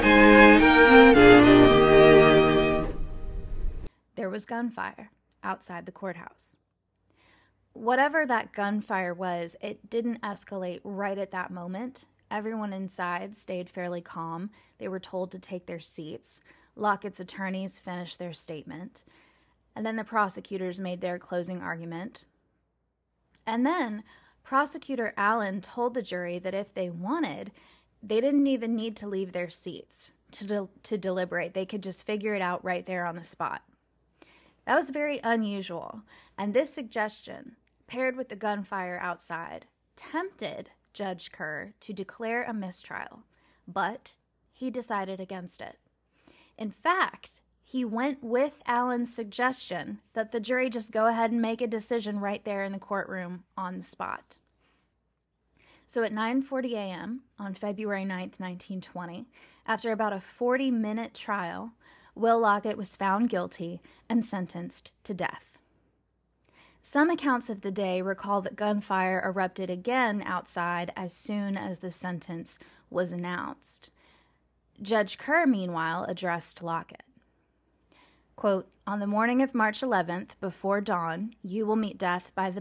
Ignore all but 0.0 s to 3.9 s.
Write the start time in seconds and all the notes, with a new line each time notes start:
0.00 G#3 D#4 C5 G#5
0.58 A#3 A#4 G5
0.87 C4
1.13 A#2 D4 G#4 F5
1.43 G4 D#5
1.69 D#3 A#3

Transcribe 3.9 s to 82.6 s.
there was gunfire outside the courthouse. Whatever that gunfire was, it didn't escalate right at that moment. Everyone inside stayed fairly calm. They were told to take their seats. Lockett's attorneys finished their statement. And then the prosecutors made their closing argument. And then prosecutor Allen told the jury that if they wanted, they didn't even need to leave their seats to, de- to deliberate. They could just figure it out right there on the spot. That was very unusual, and this suggestion, paired with the gunfire outside, tempted Judge Kerr to declare a mistrial, but he decided against it. In fact, he went with Allen's suggestion that the jury just go ahead and make a decision right there in the courtroom on the spot. So at 9:40 a.m. on February 9th, 1920, after about a 40-minute trial, Will Lockett was found guilty and sentenced to death. Some accounts of the day recall that gunfire erupted again outside as soon as the sentence was announced. Judge Kerr, meanwhile, addressed Lockett. Quote, On the morning of March 11th, before dawn, you will meet death by the